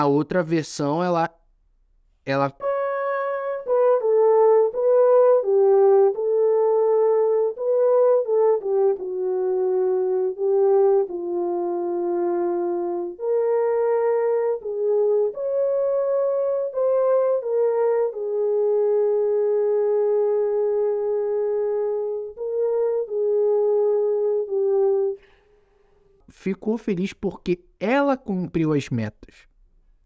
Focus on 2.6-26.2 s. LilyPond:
\new Staff \with { instrumentName = "horn" } { \time 4/4 \tempo 4 = 85 cis''4. b'8 a'4 b'4 | g'4 a'2 b'4 | a'8 g'8 fis'2 g'4 | f'2. ais'4~ |
ais'4 gis'4 cis''2 | c''4 ais'4 gis'2~ | gis'1 | ais'4 gis'2 g'4 | }